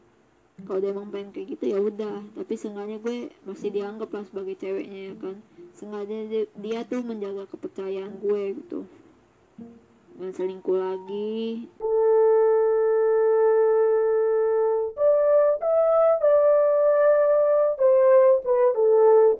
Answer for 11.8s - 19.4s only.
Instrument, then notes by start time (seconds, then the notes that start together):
horn
11.80 A4
14.96 D5
15.61 E5
16.21 D5
17.78 C5
18.44 B4
18.74 A4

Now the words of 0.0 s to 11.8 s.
Kalau dia emang pengen kayak gitu ya udah. Tapi seenggaknya gue masih dianggap lah sebagai ceweknya ya kan. Sengaja dia, dia tuh menjaga kepercayaan gue gitu. Jangan selingkuh lagi.